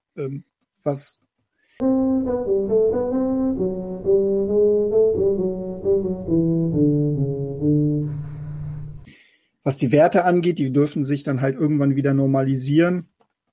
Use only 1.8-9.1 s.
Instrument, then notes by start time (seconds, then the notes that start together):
tuba
1.80 C4
2.26 B3
2.46 G3
2.68 A3
2.92 B3
3.10 C4
3.57 F#3
4.04 G3
4.47 G#3
4.91 A3
5.16 G3
5.37 F#3
5.83 G3
6.02 F#3
6.27 E3
6.72 D3
7.15 C#3
7.59 D3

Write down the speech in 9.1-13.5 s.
was die Werte angeht, die dürfen sich dann halt irgendwann wieder normalisieren.